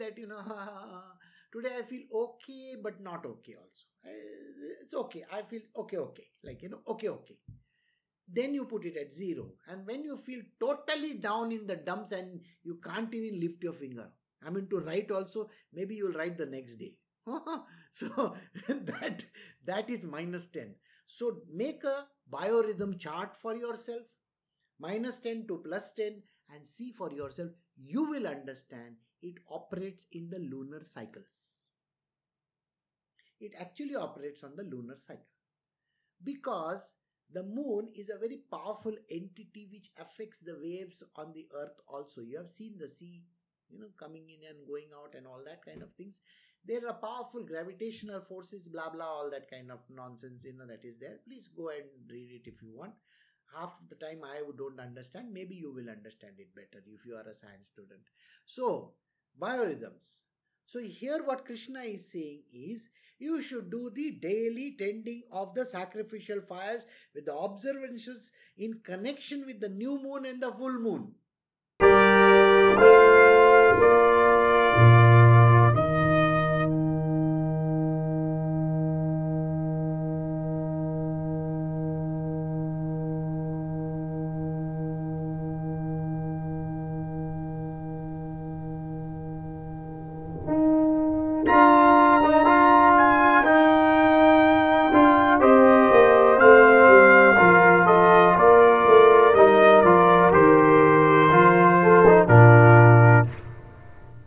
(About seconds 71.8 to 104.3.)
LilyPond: <<
  \new Staff \with { instrumentName = "trumpet" } { \time 4/4 \tempo 4 = 61 d''4 f''4 d''2 | dis''4 g''2.~ | g''1~ | g''1~ |
g''1 | ais''4. gis''8 g''2 | dis''4 f''4. dis''8 d''4 | dis''8 d''8 c''2 ais'4 | }
  \new Staff \with { instrumentName = "horn" } { \time 4/4 ais'4 c''4 ais'2~ | ais'1~ | ais'1~ | ais'1~ |
ais'1~ | ais'1 | c''2 ais'8 a'8 ais'4~ | ais'2~ ais'8 a'8 f'4 | }
  \new Staff \with { instrumentName = "trombone" } { \time 4/4 g'4 f'2. | dis'1~ | dis'1~ | dis'1~ |
dis'1 | f'8. dis'16 f'4 dis'4. f'8 | g'4 c'4 f'2 | dis'8 f'8 g'4 f'8. dis'16 d'4 | }
  \new Staff \with { instrumentName = "tuba" } { \time 4/4 g4 a4 ais4 ais,4 | dis1~ | dis1~ | dis1~ |
dis2. dis'4 | d'2 dis'4. d'8 | c'8 ais8 a8 g8 f4 ais8 a8 | g8 f8 dis4 f4 ais,4 | }
>>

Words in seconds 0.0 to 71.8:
that, you know, today I feel okay, but not okay also. It's okay. I feel okay, okay. Like, you know, okay, okay. Then you put it at zero. And when you feel totally down in the dumps and you can't even lift your finger, I mean, to write also, maybe you'll write the next day. so that that is minus 10 so make a biorhythm chart for yourself minus 10 to plus 10 and see for yourself. You will understand it operates in the lunar cycles. It actually operates on the lunar cycle because the moon is a very powerful entity which affects the waves on the earth also. You have seen the sea, you know, coming in and going out and all that kind of things. There are powerful gravitational forces, blah blah, all that kind of nonsense, you know, that is there. Please go and read it if you want. Half of the time I don't understand, maybe you will understand it better if you are a science student. So, biorhythms so here what Krishna is saying is you should do the daily tending of the sacrificial fires with the observances in connection with the new moon and the full moon.